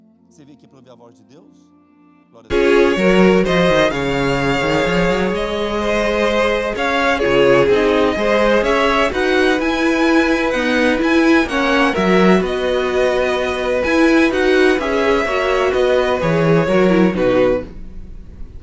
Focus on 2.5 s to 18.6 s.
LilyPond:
<<
  \new Staff \with { instrumentName = "violin" } { \time 4/4 \tempo 4 = 127 cis''2 dis''4 f''4~ | f''2 dis''2~ | dis''4 f''4 cis''4 dis''4~ | dis''4 e''4 fis''4 gis''4~ |
gis''4 fis''4 gis''4 fis''4 | e''4 dis''2. | gis''4 fis''4 e''2 | dis''4 cis''2 b'4 | }
  \new Staff \with { instrumentName = "violin" } { \time 4/4 gis'4 ais'4 c''4 cis''4~ | cis''2. c''4~ | c''4 cis''4 gis'2 | c''4 cis''4 b'2~ |
b'2. cis''4 | ais'4 b'2.~ | b'2. cis''4 | b'2 ais'4 fis'4 | }
  \new Staff \with { instrumentName = "viola" } { \time 4/4 f'4 fis'2 gis'4~ | gis'1~ | gis'2 f'4 dis'4 | gis'2 fis'4 e'4~ |
e'4 b4 e'4 cis'4 | fis'1 | e'4 fis'4 gis'4 fis'4~ | fis'4 gis'4 fis'8 e'8 dis'4 | }
  \new Staff \with { instrumentName = "cello" } { \time 4/4 cis'4 fis4 f8 dis8 cis4~ | cis8 dis8 f8 fis8 gis2~ | gis4 cis'4 cis4 c'4 | gis4 cis'4 dis'4 e'4~ |
e'4 dis'4 e'4 ais4 | fis4 b2. | e'4 dis'4 cis'4 ais4 | b4 e4 fis4 b,4 | }
>>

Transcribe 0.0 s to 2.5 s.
Você veio aqui para ouvir a voz de Deus? Glória